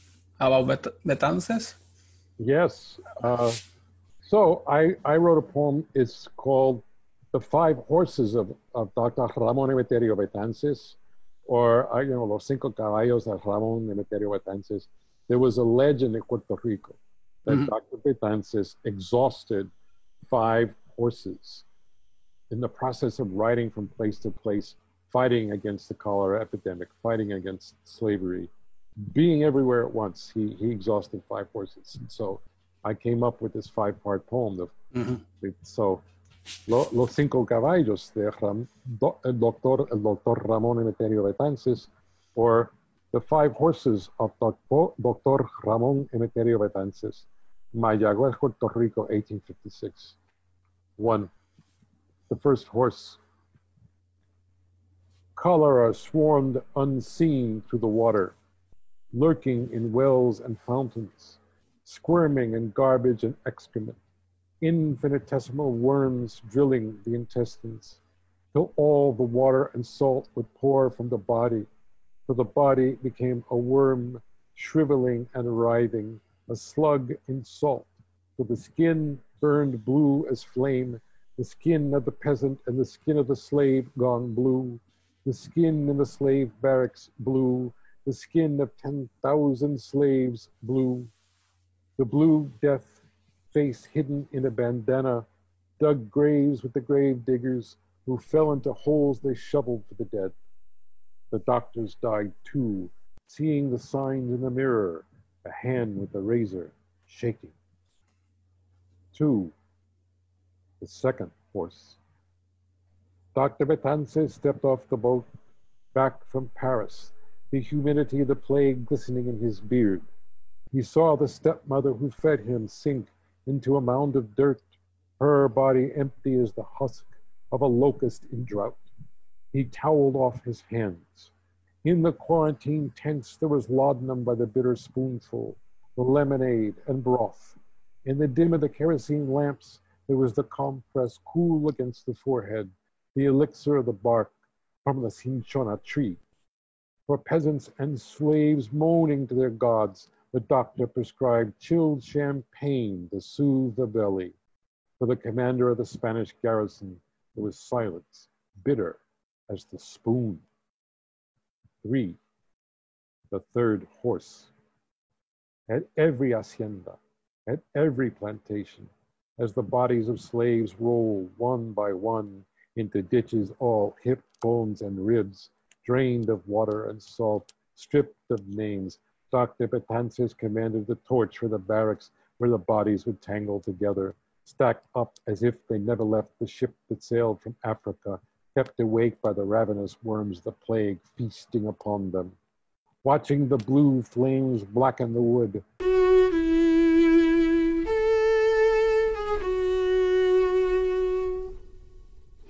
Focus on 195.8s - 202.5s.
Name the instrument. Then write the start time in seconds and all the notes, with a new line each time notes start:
viola
195.80 F#4
196.31 E4
197.86 A4
199.15 G#4
199.41 F#4